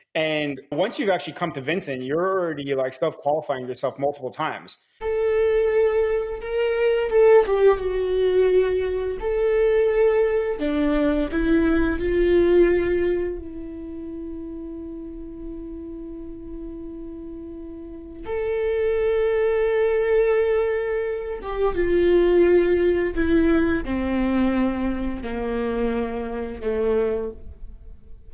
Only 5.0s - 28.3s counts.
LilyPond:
\new Staff \with { instrumentName = "viola" } { \time 4/4 \tempo 4 = 86 a'2 ais'4 a'8 g'8 | fis'2 a'2 | d'4 e'4 f'2 | e'1~ |
e'2. a'4~ | a'2.~ a'8 g'8 | f'2 e'4 c'4~ | c'4 ais2 a4 | }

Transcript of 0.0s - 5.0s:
And once you've actually come to Vincent, you're already like self qualifying yourself multiple times.